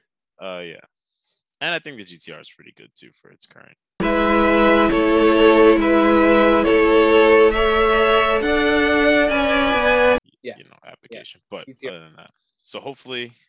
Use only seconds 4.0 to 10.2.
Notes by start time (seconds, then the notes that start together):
4.00 G#3 E4 B4 E5
4.90 A3 A4 C#5
5.75 G#3 B4 E5
6.63 A3 A4 C#5
7.50 A4 C#5 E5
8.41 D4 D5 F#5
9.29 C#4 B4 G#5
9.73 B3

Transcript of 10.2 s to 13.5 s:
Yeah. you know, application. But GTR. other than that, so hopefully